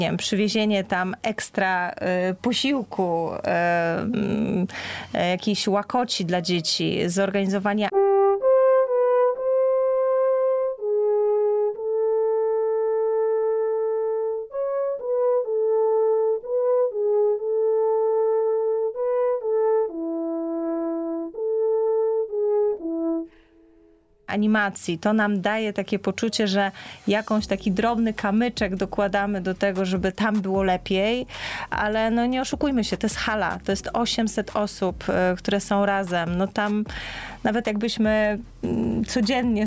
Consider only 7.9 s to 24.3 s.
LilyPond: \new Staff \with { instrumentName = "horn" } { \time 4/4 \tempo 4 = 125 g'4 c''4 b'4 c''4~ | c''2 gis'2 | a'1~ | a'4.~ a'16 cis''4 b'4 a'16~ |
a'4.~ a'16 b'4 gis'4 a'16~ | a'2. b'4 | a'4 e'2. | a'2 gis'4 e'4 | }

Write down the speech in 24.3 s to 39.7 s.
animacji, to nam daje takie poczucie, że jakąś taki drobny kamyczek dokładamy do tego, żeby tam było lepiej, ale no nie oszukujmy się, to jest hala, to jest 800 osób, które są razem, no tam nawet jakbyśmy gdybyśmy mm, codziennie